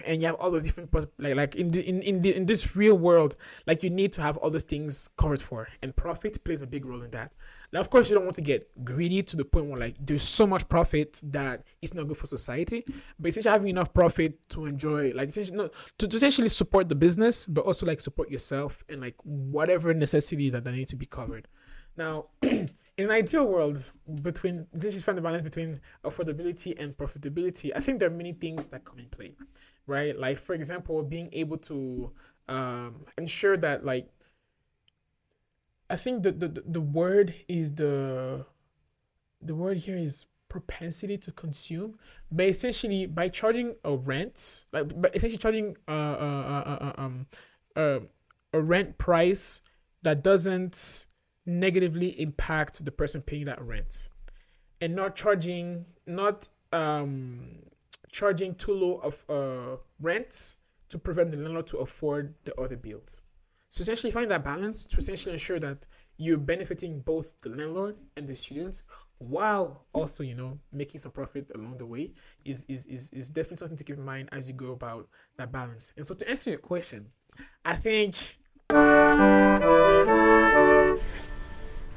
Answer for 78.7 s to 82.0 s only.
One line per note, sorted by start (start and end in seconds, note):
78.70 79.15 D3
78.70 79.60 D4
78.70 79.16 F#4
78.70 79.15 D5
79.16 79.60 G3
79.16 79.60 G4
79.16 79.59 B4
79.59 80.04 E3
79.59 79.84 E4
79.59 80.05 B4
79.59 80.03 D5
79.84 80.06 G4
80.04 80.49 A3
80.04 80.51 E4
80.04 80.96 A4
80.04 80.51 C#5
80.51 80.96 D3
80.51 80.96 F#4
80.51 80.96 D5